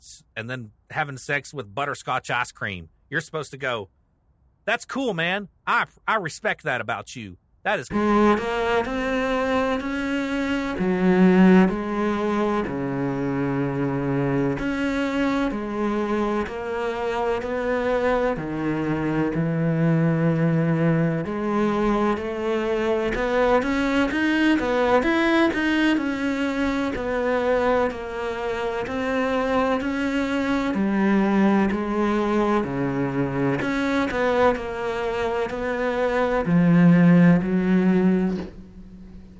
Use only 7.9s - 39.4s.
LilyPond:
\new Staff \with { instrumentName = "cello" } { \time 4/4 \tempo 4 = 63 gis8 ais8 c'4 cis'4 fis4 | gis4 cis2 cis'4 | gis4 ais4 b4 dis4 | e2 gis4 a4 |
b8 cis'8 dis'8 b8 e'8 dis'8 cis'4 | b4 ais4 c'4 cis'4 | g4 gis4 cis4 cis'8 b8 | ais4 b4 f4 fis4 | }